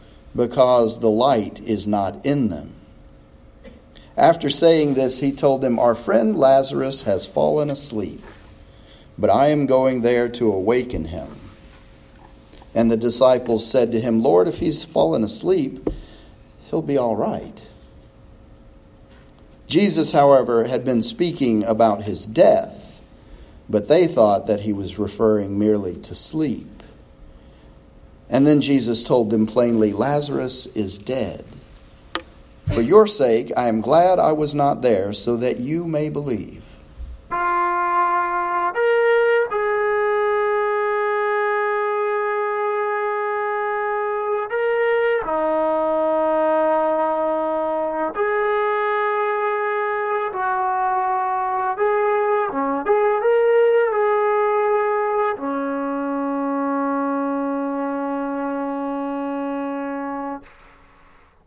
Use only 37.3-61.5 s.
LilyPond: \new Staff \with { instrumentName = "trombone" } { \time 4/4 \tempo 4 = 83 f'2 ais'4 gis'4~ | gis'1~ | gis'2 ais'4 dis'4~ | dis'2. gis'4~ |
gis'2 fis'2 | gis'4 cis'8 gis'8 ais'4 gis'4~ | gis'4 cis'2.~ | cis'1 | }